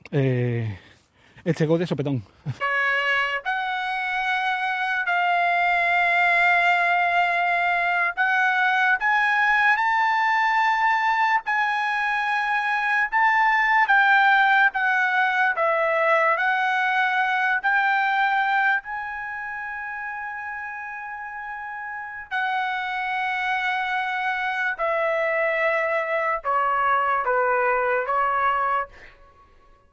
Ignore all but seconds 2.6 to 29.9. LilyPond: \new Staff \with { instrumentName = "trumpet" } { \time 4/4 \tempo 4 = 73 cis''4 fis''2 f''4~ | f''2~ f''8. fis''4 gis''16~ | gis''8. a''2 gis''4~ gis''16~ | gis''8. a''4 g''4 fis''4 e''16~ |
e''8. fis''4. g''4. gis''16~ | gis''1 | fis''2. e''4~ | e''4 cis''4 b'4 cis''4 | }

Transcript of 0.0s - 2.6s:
Eh, e chegou de sopetón